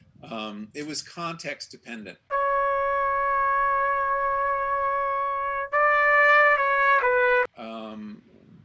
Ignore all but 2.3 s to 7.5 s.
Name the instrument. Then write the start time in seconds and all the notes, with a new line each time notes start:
trumpet
2.30 C#5
5.72 D5
6.57 C#5
7.01 B4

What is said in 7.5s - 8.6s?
Um,